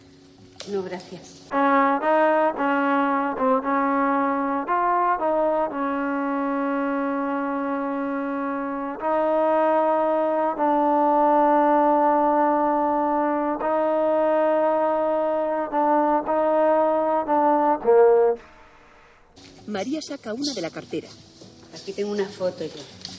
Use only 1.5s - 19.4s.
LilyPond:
\new Staff \with { instrumentName = "trombone" } { \time 4/4 \tempo 4 = 114 cis'4 dis'4 cis'4. c'8 | cis'2 f'4 dis'4 | cis'1~ | cis'2~ cis'16 dis'4.~ dis'16~ |
dis'4~ dis'16 d'2~ d'8.~ | d'2. dis'4~ | dis'2. d'4 | dis'2 d'4 ais4 | }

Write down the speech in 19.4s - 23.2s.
María saca una de la cartera. Aquí tengo una foto yo.